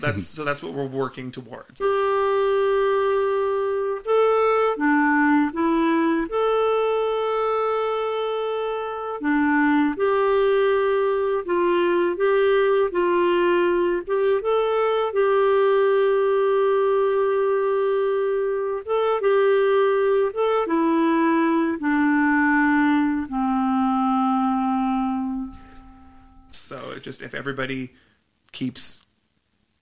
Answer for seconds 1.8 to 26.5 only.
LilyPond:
\new Staff \with { instrumentName = "clarinet" } { \time 4/4 \tempo 4 = 81 g'2. a'4 | d'4 e'4 a'2~ | a'2 d'4 g'4~ | g'4 f'4 g'4 f'4~ |
f'8 g'8 a'4 g'2~ | g'2. a'8 g'8~ | g'4 a'8 e'4. d'4~ | d'4 c'2. | }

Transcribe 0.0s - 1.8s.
That's so that's what we're working towards.